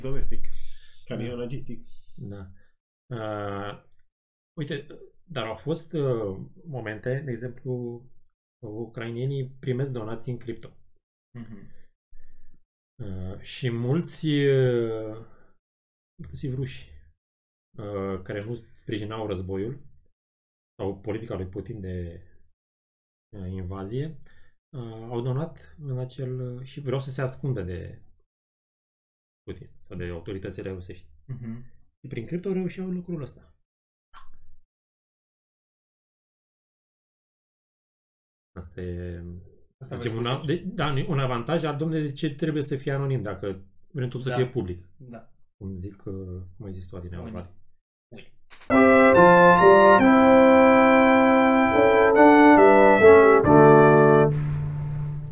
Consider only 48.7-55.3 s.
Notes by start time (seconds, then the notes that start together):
48.70 C4 G4 C5 E5
49.14 F3 F4 A5
49.57 G3 D5 A#5
49.98 C4 E4 C5 G5
51.71 C#4 A4
52.14 D4 F#5
52.56 G3 B4 E5
53.00 A3 C#4 A4
53.22 G4
53.43 D3 A3 F#4 D5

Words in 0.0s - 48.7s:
domestic. Camionagistic. Da. Uh, uite, dar au fost uh, momente, de exemplu, ucrainienii primesc donații în cripto. Mhm. Uh, și mulți, uh, inclusiv ruși, uh, care nu sprijinau războiul sau politica lui Putin de uh, invazie, uh, au donat în acel... și vreau să se ascundă de Putin sau de autoritățile rusești. Mhm. Și prin cripto reușeau lucrul ăsta. Asta e Asta zicem, vrei să un, zici? de, da, un avantaj al domnule de ce trebuie să fie anonim dacă vrem tot să Da. fie public. Da. Cum zic, uh, cum ai zis tu, Adina Unii. Orvali. Ui.